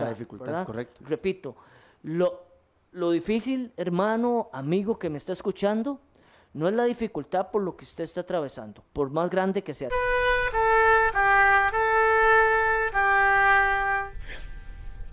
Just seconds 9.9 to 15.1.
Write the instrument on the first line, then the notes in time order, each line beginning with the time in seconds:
oboe
9.90 B4
10.52 A4
11.13 G4
11.71 A4
12.92 G4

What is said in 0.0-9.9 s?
A la dificultad, ¿verdad? correcto. Repito, lo, lo difícil, hermano, amigo que me está escuchando, no es la dificultad por lo que usted está atravesando, por más grande que sea.